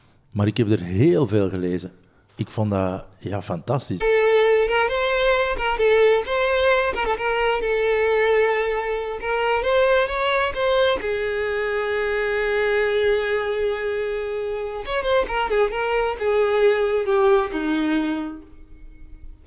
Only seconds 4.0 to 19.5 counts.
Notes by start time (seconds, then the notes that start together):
4.00 A4
4.68 A#4
4.88 C5
5.56 A#4
5.78 A4
6.26 C5
6.94 A#4
7.05 A4
7.17 A#4
7.61 A4
9.20 A#4
9.62 C5
10.07 C#5
10.54 C5
11.01 G#4
14.85 C#5
15.03 C5
15.27 A#4
15.49 G#4
15.71 A#4
16.19 G#4
17.05 G4
17.52 D#4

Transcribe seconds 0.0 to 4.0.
Maar ik heb er heel veel gelezen. Ik vond dat ja, fantastisch.